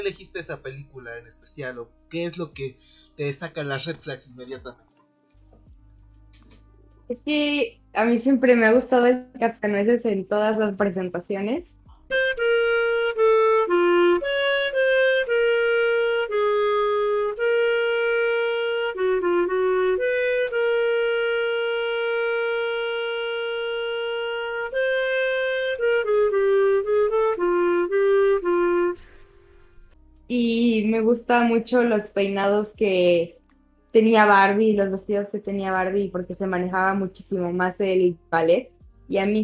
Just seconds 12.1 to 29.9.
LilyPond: \new Staff \with { instrumentName = "clarinet" } { \time 4/4 \tempo 4 = 114 c''8 ais'4. a'4 f'4 | cis''4 c''4 ais'2 | gis'2 ais'2~ | ais'4 fis'8 f'8 fis'4 b'4 |
ais'1~ | ais'1 | c''2 ais'8 gis'8 g'4 | gis'8 a'8 f'4 g'4 f'4 | }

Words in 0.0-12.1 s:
elegiste esa película en especial? ¿O qué es lo que te saca las red flags inmediatamente? Es que a mí siempre me ha gustado el cascanueces en todas las presentaciones